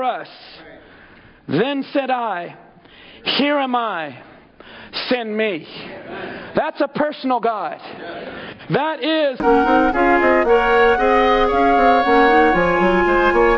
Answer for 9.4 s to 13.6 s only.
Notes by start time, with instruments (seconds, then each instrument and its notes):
9.40 bassoon A#3, clarinet C#4, oboe A#4, flute F#5
9.63 bassoon C4, clarinet D#4
9.92 bassoon C#4, clarinet F4, oboe G#4, flute F5
10.20 bassoon C4, flute D#5
10.44 bassoon A#3, clarinet A#4, oboe C#5, flute F#5
10.97 bassoon C4, clarinet G#4, oboe D#5
11.47 bassoon C#4, oboe C#5, flute F5
11.76 bassoon C4
12.02 bassoon A#3, clarinet C#4, flute F#5
12.28 clarinet D#4
12.52 bassoon F3, clarinet F4, flute G#5
12.79 bassoon F#3
13.05 bassoon G#3, oboe C5
13.32 bassoon A#3, oboe C#5